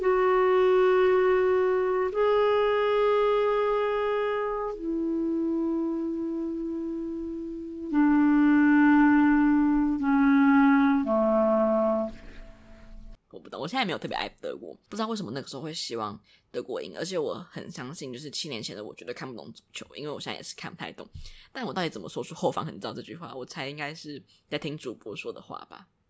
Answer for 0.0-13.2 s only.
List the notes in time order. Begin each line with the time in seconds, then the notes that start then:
0.00 F#4
2.12 G#4
4.75 E4
7.91 D4
9.99 C#4
11.04 A3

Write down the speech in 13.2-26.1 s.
我不懂，我现在没有特别爱德国，不知道为什么那个时候会希望德国赢，而且我很相信，就是七年前的我绝对看不懂足球，因为我现在也是看不太懂。但我到底怎么说出后防很糟这句话？我猜应该是在听主播说的话吧。